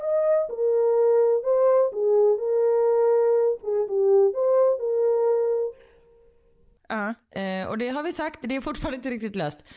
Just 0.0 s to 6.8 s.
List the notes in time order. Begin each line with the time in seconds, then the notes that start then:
0.00 D#5
0.49 A#4
1.43 C5
1.92 G#4
2.38 A#4
3.63 G#4
3.87 G4
4.33 C5
4.79 A#4